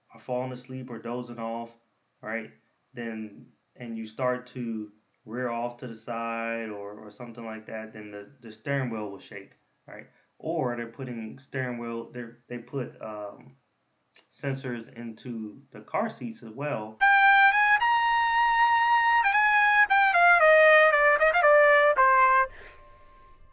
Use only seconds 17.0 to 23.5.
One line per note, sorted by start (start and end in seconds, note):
17.00 17.52 G5
17.52 17.78 G#5
17.80 19.23 A#5
19.23 19.33 G5
19.33 19.85 G#5
19.89 20.13 G5
20.13 20.39 F5
20.40 20.91 D#5
20.91 21.17 D5
21.19 21.32 D#5
21.33 21.42 F5
21.42 21.95 D5
21.96 22.49 C5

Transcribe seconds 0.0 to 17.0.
are falling asleep or dozing off, right, then and you start to rear off to the side or, or something like that, then the, the steering wheel will shake, right? Or they're putting steering wheel, they they put um, sensors into the car seats as well